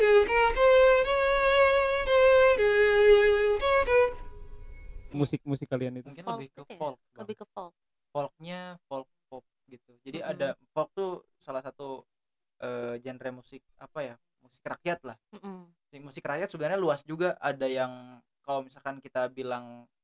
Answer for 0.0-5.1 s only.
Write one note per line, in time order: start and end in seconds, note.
0.00 0.26 G#4
0.27 0.53 A#4
0.55 1.04 C5
1.04 2.06 C#5
2.06 2.57 C5
2.57 3.59 G#4
3.59 3.85 C#5
3.86 4.12 B4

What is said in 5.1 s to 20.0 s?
musik-musik kalian itu mungkin Folk lebih ke gitu ya? folk Bang. lebih ke folk folknya folk pop gitu jadi Mm-mm. ada folk tuh salah satu eh, genre musik apa ya musik rakyat lah Mm-mm. musik rakyat sebenarnya luas juga ada yang kalau misalkan kita bilang